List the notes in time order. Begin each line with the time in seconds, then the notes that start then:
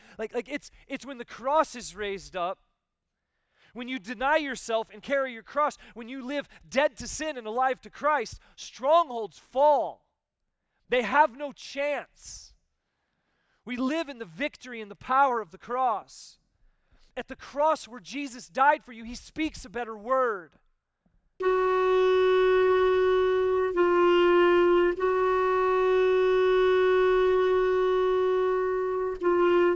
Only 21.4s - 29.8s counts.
21.40 F#4
23.73 F4
24.96 F#4
29.21 F4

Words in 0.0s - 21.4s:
Like, like it's, it's when the cross is raised up, when you deny yourself and carry your cross, when you live dead to sin and alive to Christ, strongholds fall. They have no chance. We live in the victory and the power of the cross. At the cross where Jesus died for you, he speaks a better word.